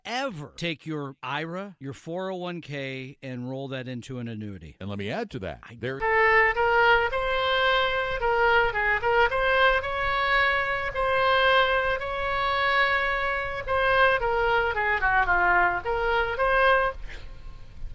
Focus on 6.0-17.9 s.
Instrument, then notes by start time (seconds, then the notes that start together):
oboe
6.00 A4
6.55 A#4
7.11 C5
8.20 A#4
8.73 G#4
9.01 A#4
9.30 C5
9.82 C#5
10.94 C5
11.99 C#5
13.66 C5
14.20 A#4
14.74 G#4
15.00 F#4
15.26 F4
15.84 A#4
16.37 C5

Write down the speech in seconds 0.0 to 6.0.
ever take your IRA, your 401k, and roll that into an annuity. And let me add to that. There